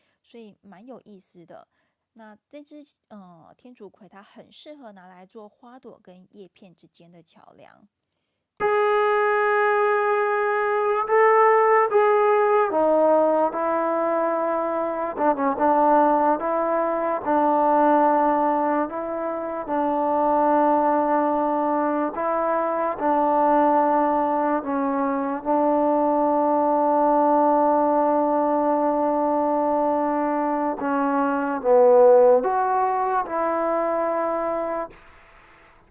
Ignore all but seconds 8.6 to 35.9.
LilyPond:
\new Staff \with { instrumentName = "trombone" } { \time 4/4 \tempo 4 = 73 gis'2. a'4 | gis'4 dis'4 e'2 | d'16 cis'16 d'4 e'4 d'4.~ | d'8 e'4 d'2~ d'8~ |
d'8 e'4 d'2 cis'8~ | cis'8 d'2.~ d'8~ | d'2. cis'4 | b4 fis'4 e'2 | }